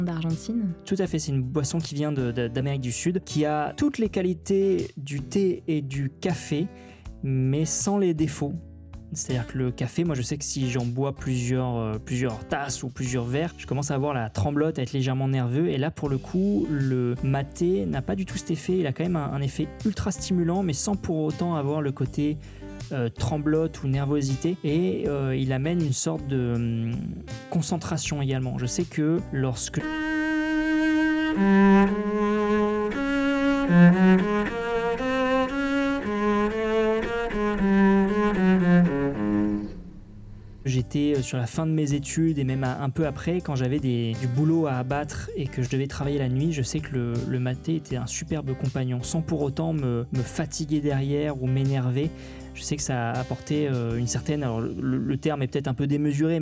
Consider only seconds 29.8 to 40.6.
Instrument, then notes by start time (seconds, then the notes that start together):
cello
29.80 D#4
31.35 G3
31.88 G#3
32.94 C#4
33.68 F3
33.93 F#3
34.20 G#3
34.48 A#3
34.98 C4
35.49 C#4
36.04 G#3
36.51 A3
37.04 A#3
37.32 G#3
37.59 G3
38.09 G#3
38.36 F#3
38.60 F3
38.87 C#3
39.13 G#2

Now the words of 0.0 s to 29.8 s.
d'Argentine. Tout à fait, c'est une boisson qui vient d'Amérique du Sud, qui a toutes les qualités du thé et du café, mais sans les défauts. C'est-à-dire que le café, moi je sais que si j'en bois plusieurs, plusieurs tasses ou plusieurs verres, je commence à avoir la tremblote, à être légèrement nerveux. Et là, pour le coup, le maté n'a pas du tout cet effet. Il a quand même un effet ultra stimulant, mais sans pour autant avoir le côté euh, tremblote ou nervosité et euh, il amène une sorte de hum, concentration également. Je sais que lorsque